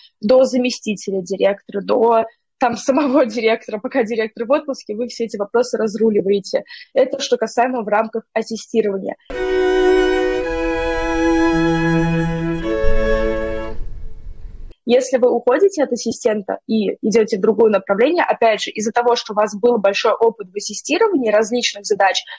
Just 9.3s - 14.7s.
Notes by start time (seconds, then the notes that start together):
9.30 D#4 F#4 B4 F#5
10.43 E4 G#5
11.52 E3
12.62 A3 A4 C#5